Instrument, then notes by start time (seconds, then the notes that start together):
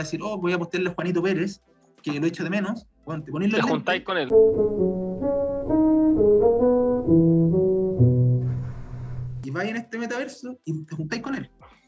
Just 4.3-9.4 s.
tuba
4.30 A3
4.56 G#3
4.78 F#3
5.20 C#4
5.69 D#4
6.16 G#3
6.40 A#3
6.58 B3
7.07 E3
7.51 F#3
7.98 B2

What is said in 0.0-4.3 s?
decir, oh, voy a postearle a Juanito Pérez, que lo echo de menos, bueno, te ponéis los Te lentes juntáis con él.